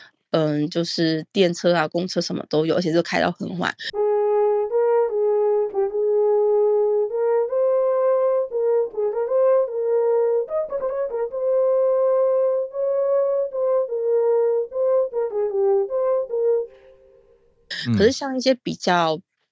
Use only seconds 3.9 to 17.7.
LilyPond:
\new Staff \with { instrumentName = "horn" } { \time 4/4 \tempo 4 = 150 gis'2 ais'4 gis'4~ | gis'8 g'8 gis'2. | ais'4 c''2~ c''8 ais'8~ | ais'8 gis'8 ais'8 c''4 ais'4.~ |
ais'8 dis''8 cis''16 c''16 cis''8 ais'8 c''4.~ | c''2 cis''2 | c''4 ais'2 c''4 | ais'8 gis'8 g'4 c''4 ais'4 | }